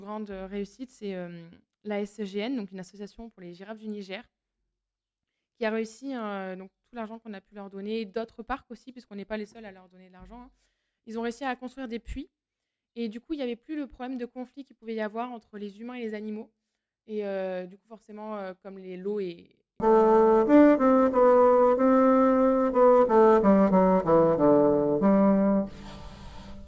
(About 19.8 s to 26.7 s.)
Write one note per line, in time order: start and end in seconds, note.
19.80 20.45 A3
20.46 20.78 D4
20.78 21.10 C4
21.12 21.76 B3
21.76 22.72 C4
22.72 23.05 B3
23.08 23.40 A3
23.42 23.70 G3
23.70 24.03 F#3
24.04 24.36 E3
24.36 25.00 D3
25.00 25.65 G3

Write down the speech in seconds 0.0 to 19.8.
grandes réussites, c'est euh, la SGN, donc une association pour les girafes du Niger, qui a réussi euh, donc, tout l'argent qu'on a pu leur donner, d'autres parcs aussi, puisqu'on n'est pas les seuls à leur donner de l'argent. Hein. Ils ont réussi à construire des puits. Et du coup, il n'y avait plus le problème de conflit qu'il pouvait y avoir entre les humains et les animaux. Et euh, du coup, forcément, comme l'eau est,